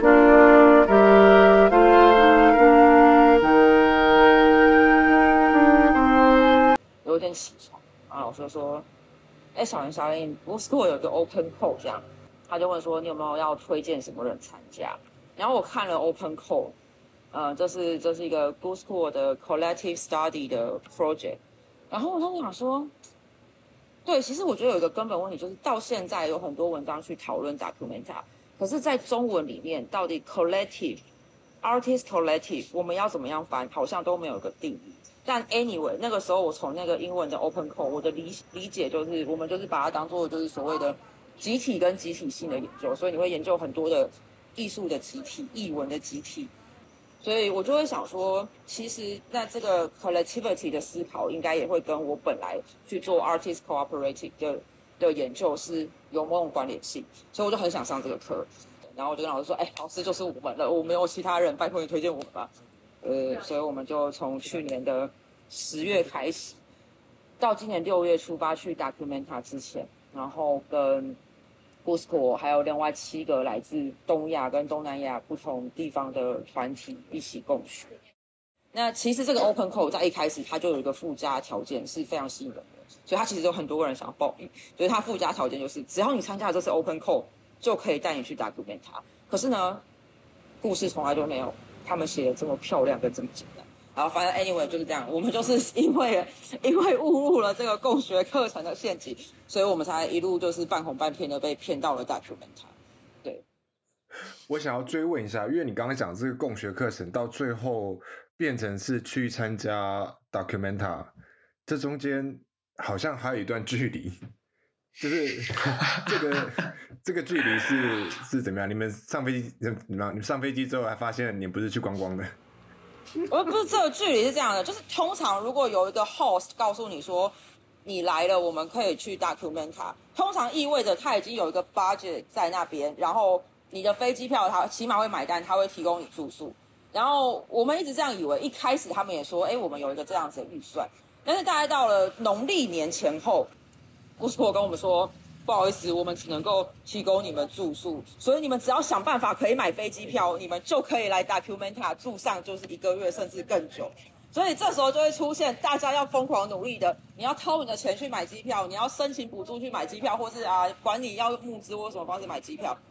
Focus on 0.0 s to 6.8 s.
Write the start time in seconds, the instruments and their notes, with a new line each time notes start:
0.00 bassoon A#3, clarinet D4, oboe F4, flute D5
0.86 bassoon G3, clarinet G4, oboe A#4, flute E5
1.69 bassoon A3, clarinet F4, oboe C5, flute F5
2.17 clarinet D#4
2.52 bassoon A#3, clarinet D4, oboe A#4
3.40 bassoon D#3, clarinet D#4, flute G5
5.08 bassoon D#4
5.52 bassoon D4
5.93 bassoon C4, oboe C5
6.38 flute G#5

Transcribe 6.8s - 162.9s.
有一天起床啊，老师说：“哎，小林小林 b o o School 有个 Open Call，这样。” 他就问说：“你有没有要推荐什么人参加？” 然后我看了 Open Call，呃，这是这是一个 b o o School 的 Collective Study 的 Project，然后我就想说。对，其实我觉得有一个根本问题，就是到现在有很多文章去讨论 documenta，可是，在中文里面，到底 collective artist collective 我们要怎么样翻，好像都没有一个定义。但 anyway，那个时候我从那个英文的 open code，我的理理解就是，我们就是把它当做就是所谓的 集体跟集体性的研究，所以你会研究很多的艺术的集体、译文的集体。所以我就会想说，其实那这个 collectivity 的思考，应该也会跟我本来去做 artist cooperative 的 的研究是有某种关联性。所以我就很想上这个课，然后我就跟老师说：“哎，老师就是我们了，我没有其他人，拜托你推荐我们吧。”呃，所以我们就从去年的十月开始，到今年六月出发去 Documenta 之前，然后跟。B o s c o 还有另外七个来自东亚跟东南亚不同地方的团体一起共学。那其实这个 Open Code 在一开始它就有一个附加条件是非常吸引人的，所以它其实有很多个人想要报名。所以它附加条件就是只要你参加这次 Open Code，就可以带你去打 Google 它。可是呢，故事从来都没有他们写的这么漂亮跟这么简。然后反正 anyway 就是这样，我们就是因为 因为误入了这个共学课程的陷阱，所以我们才一路就是半哄半骗的被骗到了 Documenta。对，我想要追问一下，因为你刚刚讲这个共学课程到最后 变成是去参加 Documenta，这中间好像还有一段距离，就是这个这个距离是是怎么样？你们上飞机，你们你们上飞机之后还发现你不是去观光的？我不是这个距离是这样的，就是通常如果有一个 host 告诉你说 你来了，我们可以去 Documenta，通常意味着他已经有一个 budget 在那边，然后你的飞机票他起码会买单，他会提供你住宿。然后我们一直这样以为，一开始他们也说，哎，我们有一个这样子的预算，但是大概到了农历年前后，不是我跟我们说。不好意思，我们只能够提供你们住宿，所以你们只要想办法可以买飞机票，你们就可以来 Documenta 住上就是一个月甚至更久。所以这时候就会出现大家要疯狂努力的，你要掏你的钱去买机票，你要申请补助去买机票，或是啊管你要募资或什么方式买机票。